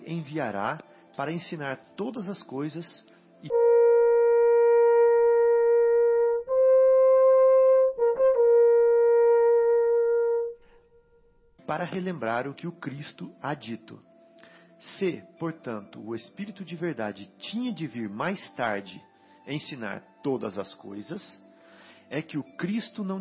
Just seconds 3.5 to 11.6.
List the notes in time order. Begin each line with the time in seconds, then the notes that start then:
3.50 A#4
6.47 C5
7.97 A#4
8.16 C5
8.35 A#4